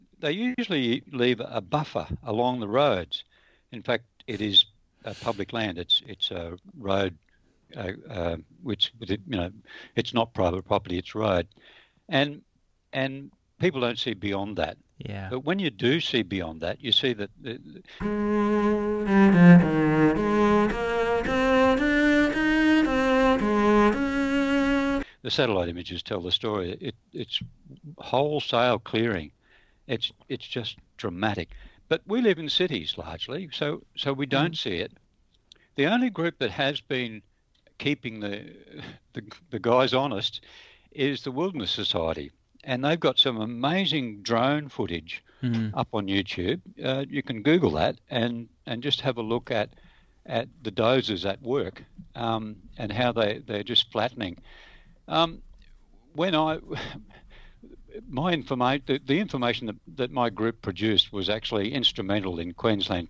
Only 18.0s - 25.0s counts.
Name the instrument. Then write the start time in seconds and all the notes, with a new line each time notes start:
cello
18.01 G#3
19.06 G3
19.33 F3
19.62 D#3
20.16 G#3
20.71 A#3
21.26 C4
21.77 D4
22.33 D#4
22.85 C4
23.40 G#3
23.93 C#4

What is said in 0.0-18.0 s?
they usually leave a buffer along the roads. In fact, it is public land. It's it's a road, uh, uh, which you know, it's not private property. It's road, and and people don't see beyond that. Yeah. But when you do see beyond that, you see that the,